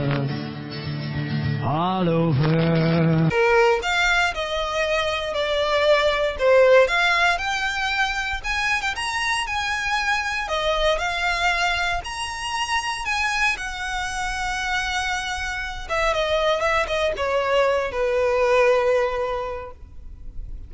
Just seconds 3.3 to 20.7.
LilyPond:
\new Staff \with { instrumentName = "violin" } { \time 4/4 \tempo 4 = 117 ais'4 f''4 dis''2 | d''2 c''4 f''4 | g''2 gis''8. g''16 ais''4 | gis''2 dis''4 f''4~ |
f''4 ais''2 gis''4 | fis''1~ | fis''8 e''8 dis''4 e''8 dis''8 cis''4~ | cis''8 b'2.~ b'8 | }